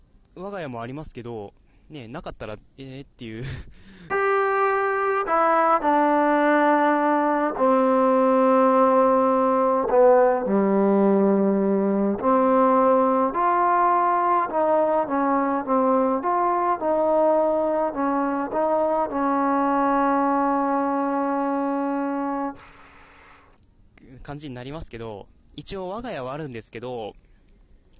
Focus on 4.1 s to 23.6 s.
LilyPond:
\new Staff \with { instrumentName = "trombone" } { \time 4/4 \tempo 4 = 104 g'2 e'4 d'4~ | d'2 c'2~ | c'2 b4 g4~ | g2 c'2 |
f'2 dis'4 cis'4 | c'4 f'4 dis'2 | cis'4 dis'4 cis'2~ | cis'1 | }